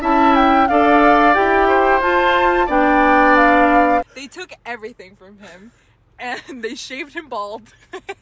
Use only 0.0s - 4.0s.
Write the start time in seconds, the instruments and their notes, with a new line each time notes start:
0.00 bassoon C#4, clarinet E4, oboe E5, flute A5
0.35 flute G5
0.68 bassoon D4, clarinet A4, oboe D5, flute F5
1.33 bassoon E4, clarinet G4, flute G5
1.67 oboe C5
2.00 bassoon F4, clarinet F4, flute A5
2.66 bassoon B3, clarinet D4, oboe D5, flute G5
3.36 flute F5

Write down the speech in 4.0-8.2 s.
They took everything from him and they shaved him bald.